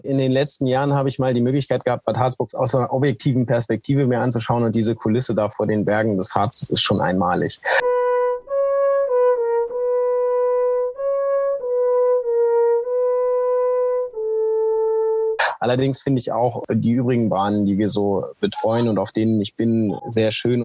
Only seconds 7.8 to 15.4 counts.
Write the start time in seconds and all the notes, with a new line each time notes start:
7.80 B4
8.47 C#5
9.08 B4
9.36 A#4
9.70 B4
10.95 C#5
11.60 B4
12.23 A#4
12.83 B4
14.13 A4